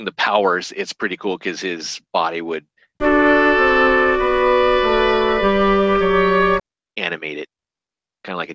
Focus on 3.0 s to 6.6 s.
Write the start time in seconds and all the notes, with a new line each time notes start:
3.00 D4 F#4 A4 D5
3.57 C4
4.19 B3 B4
4.82 A3
5.40 G3 G4
6.00 F#3 C#5